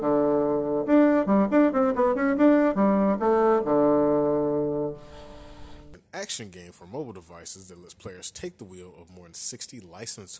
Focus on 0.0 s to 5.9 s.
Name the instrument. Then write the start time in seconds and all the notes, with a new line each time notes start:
bassoon
0.00 D3
0.86 D4
1.26 G3
1.51 D4
1.72 C4
1.95 B3
2.15 C#4
2.36 D4
2.74 G3
3.19 A3
3.64 D3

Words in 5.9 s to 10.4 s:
an action game for mobile devices that lets players take the wheel of more than 60 licensed